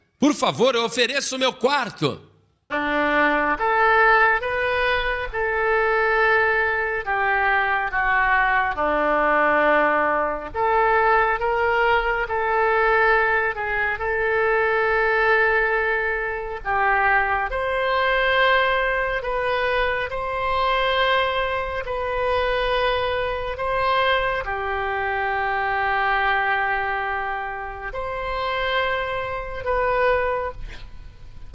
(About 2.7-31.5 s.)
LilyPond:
\new Staff \with { instrumentName = "oboe" } { \time 4/4 \tempo 4 = 69 d'4 a'4 b'4 a'4~ | a'4 g'4 fis'4 d'4~ | d'4 a'4 ais'4 a'4~ | a'8 gis'8 a'2. |
g'4 c''2 b'4 | c''2 b'2 | c''4 g'2.~ | g'4 c''2 b'4 | }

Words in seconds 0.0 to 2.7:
Por favor, eu ofereço o meu quarto.